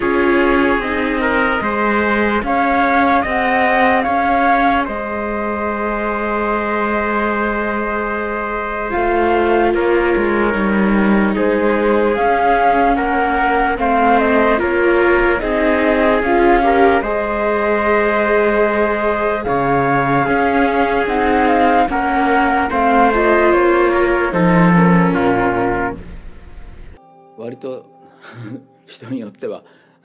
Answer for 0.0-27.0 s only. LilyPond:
<<
  \new Staff \with { instrumentName = "flute" } { \time 4/4 \tempo 4 = 74 cis''4 dis''2 f''4 | fis''4 f''4 dis''2~ | dis''2. f''4 | cis''2 c''4 f''4 |
fis''4 f''8 dis''8 cis''4 dis''4 | f''4 dis''2. | f''2 fis''8 f''8 fis''4 | f''8 dis''8 cis''4 c''8 ais'4. | }
  \new Staff \with { instrumentName = "trumpet" } { \time 4/4 gis'4. ais'8 c''4 cis''4 | dis''4 cis''4 c''2~ | c''1 | ais'2 gis'2 |
ais'4 c''4 ais'4 gis'4~ | gis'8 ais'8 c''2. | cis''4 gis'2 ais'4 | c''4. ais'8 a'4 f'4 | }
  \new Staff \with { instrumentName = "viola" } { \time 4/4 f'4 dis'4 gis'2~ | gis'1~ | gis'2. f'4~ | f'4 dis'2 cis'4~ |
cis'4 c'4 f'4 dis'4 | f'8 g'8 gis'2.~ | gis'4 cis'4 dis'4 cis'4 | c'8 f'4. dis'8 cis'4. | }
  \new Staff \with { instrumentName = "cello" } { \time 4/4 cis'4 c'4 gis4 cis'4 | c'4 cis'4 gis2~ | gis2. a4 | ais8 gis8 g4 gis4 cis'4 |
ais4 a4 ais4 c'4 | cis'4 gis2. | cis4 cis'4 c'4 ais4 | a4 ais4 f4 ais,4 | }
>>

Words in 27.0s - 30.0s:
割と人によっては